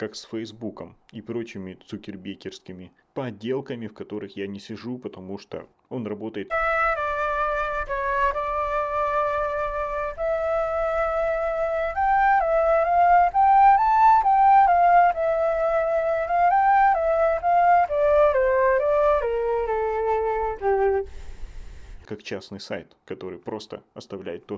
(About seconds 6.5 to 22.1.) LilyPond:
\new Staff \with { instrumentName = "flute" } { \time 4/4 \tempo 4 = 132 e''4 d''2 cis''4 | d''1 | e''1 | g''4 e''4 f''4 g''4 |
a''4 g''4 f''4 e''4~ | e''4. f''8 g''4 e''4 | f''4 d''4 c''4 d''4 | ais'4 a'2 g'4 | }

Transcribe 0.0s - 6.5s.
как с Фейсбуком и прочими цукербекерскими подделками, в которых я не сижу, потому что он работает